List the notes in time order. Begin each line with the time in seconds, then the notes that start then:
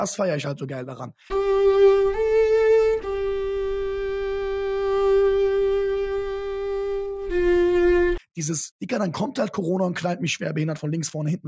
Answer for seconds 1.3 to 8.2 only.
1.30 G4
2.14 A4
3.03 G4
7.30 F4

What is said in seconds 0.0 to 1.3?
Das feiere ich halt so geil daran.